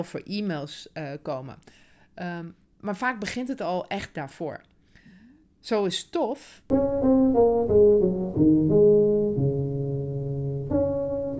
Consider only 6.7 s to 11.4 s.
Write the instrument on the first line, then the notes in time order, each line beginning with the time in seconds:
tuba
6.70 C#4
7.01 C4
7.34 A#3
7.68 G#3
8.00 F#3
8.36 D#3
8.69 G#3
9.36 C#3
10.70 C#4